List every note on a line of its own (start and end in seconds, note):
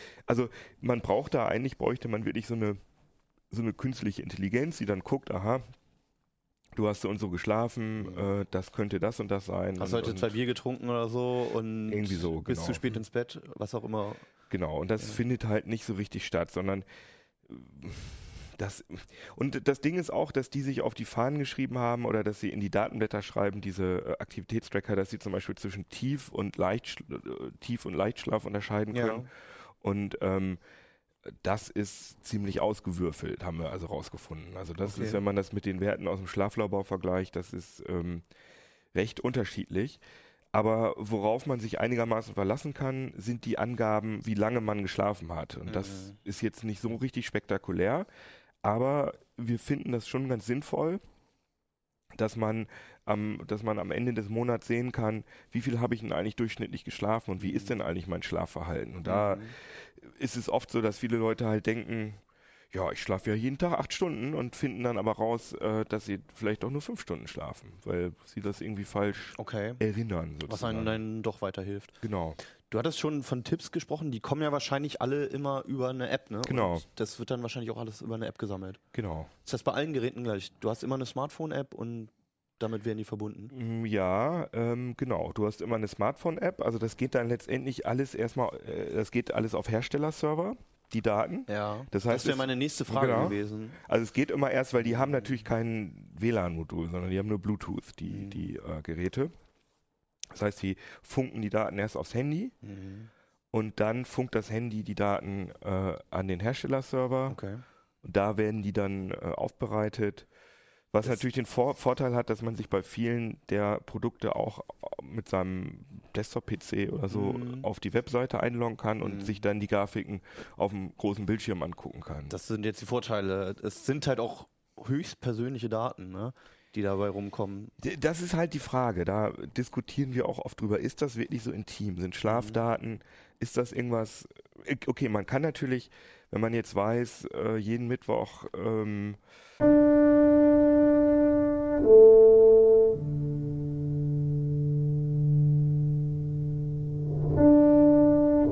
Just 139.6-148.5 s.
139.60 141.82 D4
141.82 142.93 A3
142.93 147.36 D3
147.36 148.47 D4